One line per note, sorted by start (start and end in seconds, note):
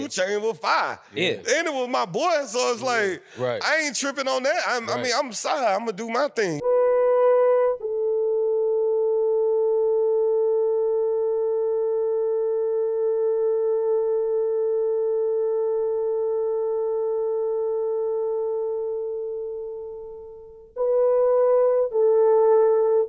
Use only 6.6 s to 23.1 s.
6.60 7.78 B4
7.80 20.74 A4
20.76 21.91 B4
21.91 23.08 A4